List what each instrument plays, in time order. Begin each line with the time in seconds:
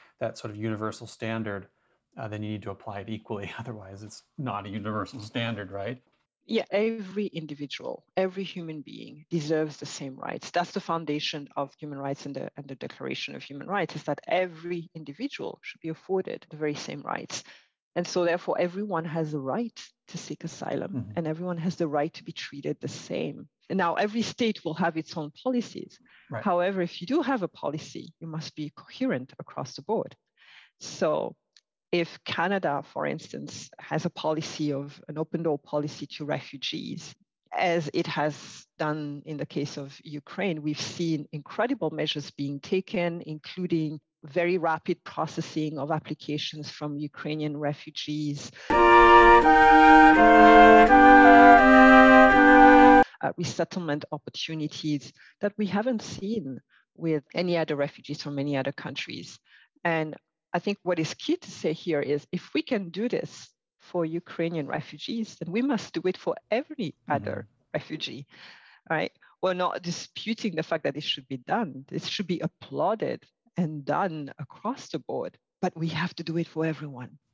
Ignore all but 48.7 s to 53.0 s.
48.70 cello A#3, clarinet F4, oboe D5, flute A#5
49.42 clarinet D#4, cello D#4, oboe A#4, flute G5
50.15 cello A3, oboe C5, flute F5
50.86 cello B3, clarinet D4, oboe G4, flute G5
51.23 flute F5
51.58 cello C4, clarinet C4, flute D#5
52.32 cello B3, clarinet D4, flute G5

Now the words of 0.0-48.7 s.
that sort of universal standard, uh, then you need to apply it equally. Otherwise, it's not a universal standard, right? Yeah, every individual, every human being deserves the same rights. That's the foundation of human rights and the, and the Declaration of Human Rights is that every individual should be afforded the very same rights. And so, therefore, everyone has the right to seek asylum mm-hmm. and everyone has the right to be treated the same. And now, every state will have its own policies. Right. However, if you do have a policy, you must be coherent across the board. So, if Canada, for instance, has a policy of an open door policy to refugees, as it has done in the case of Ukraine, we've seen incredible measures being taken, including very rapid processing of applications from Ukrainian refugees,